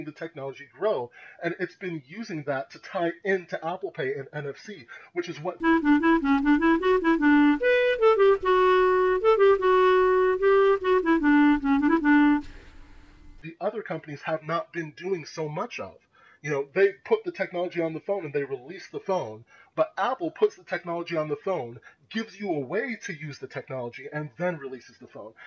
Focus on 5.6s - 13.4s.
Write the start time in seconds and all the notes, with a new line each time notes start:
5.60 E4
5.81 D4
5.99 E4
6.20 C#4
6.42 D4
6.58 E4
6.79 F#4
7.01 E4
7.17 D4
7.60 B4
7.99 A4
8.16 G4
8.42 F#4
9.21 A4
9.37 G4
9.58 F#4
10.38 G4
10.81 F#4
11.02 E4
11.19 D4
11.60 C#4
11.79 D4
11.88 E4
12.00 D4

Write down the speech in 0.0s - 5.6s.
the technology grow. And it's been using that to tie into Apple Pay and NFC, which is what